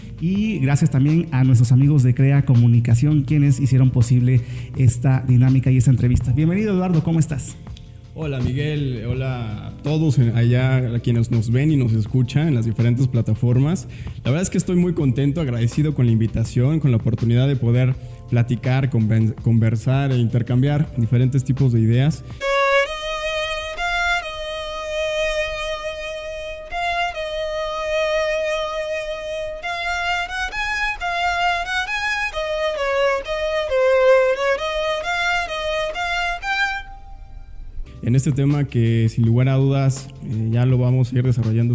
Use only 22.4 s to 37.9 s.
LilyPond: \new Staff \with { instrumentName = "violin" } { \time 4/4 \tempo 4 = 133 cis''4 dis''2 f''4 | dis''1~ | dis''4. f''4 dis''4.~ | dis''1 |
f''4. fis''8 gis''4 f''4~ | f''8 fis''8 gis''4 dis''4 cis''4 | dis''4 c''4. cis''8 dis''4 | f''4 dis''4 f''4 g''4 | }